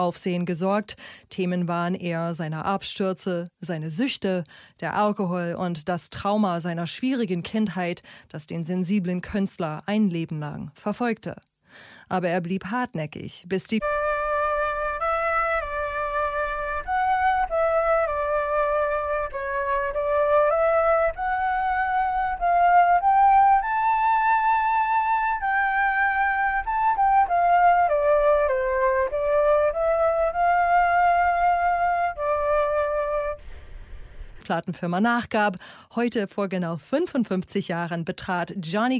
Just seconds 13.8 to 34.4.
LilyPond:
\new Staff \with { instrumentName = "flute" } { \time 4/4 \tempo 4 = 98 d''2 e''4 d''4~ | d''4 fis''4 e''4 d''4~ | d''4 cis''4 d''4 e''4 | fis''2 f''4 g''4 |
a''2. g''4~ | g''4 a''8 g''8 f''4 d''4 | c''4 d''4 e''4 f''4~ | f''2 d''2 | }